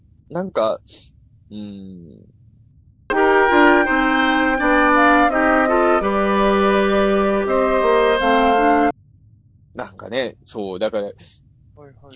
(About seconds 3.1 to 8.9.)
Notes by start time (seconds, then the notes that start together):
3.10 D#4 G4 G5
3.16 A#4
3.48 D4 F4
3.84 C4 D#4 C5
4.57 B3 D4 D5
4.95 F5
5.27 C4 D#4 G4 D#5
5.67 F4 A4
6.00 G3 G4 B4 D5
7.46 C4 C5 D#5
7.82 A#3
8.19 A3 C4 F5
8.56 D4